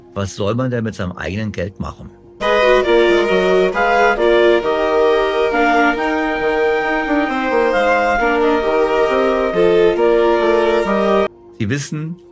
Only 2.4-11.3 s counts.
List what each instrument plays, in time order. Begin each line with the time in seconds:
2.40 bassoon G#3, viola G#4, violin B4, clarinet D#5
2.62 viola F#4
2.82 bassoon A#3, viola F4, violin A#4, clarinet D5
3.08 bassoon G#3
3.26 bassoon F#3, viola F#4, clarinet D#5
3.72 bassoon G#3, viola G#4, violin B4, clarinet F5
4.16 bassoon A#3, viola F4, violin A#4, clarinet D5
4.61 bassoon D#3, viola G4, clarinet D#5
5.51 bassoon A#3, viola D4, clarinet F5
5.95 bassoon D#4, viola D#4, clarinet G5
6.40 bassoon D#3
6.82 bassoon D#4
7.07 bassoon D4
7.28 bassoon C4, violin C5
7.50 bassoon A#3
7.72 bassoon G#3, clarinet F5
8.18 bassoon A#3, viola D4, violin A#4
8.41 clarinet D#5
8.61 bassoon D#3, viola G4
9.08 bassoon C4
9.52 bassoon F3, viola F4, violin A4
9.95 bassoon A#3, violin A#4, clarinet D5
10.39 bassoon A3
10.84 bassoon G3, viola G4, clarinet D#5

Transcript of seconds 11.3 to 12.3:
Sie wissen,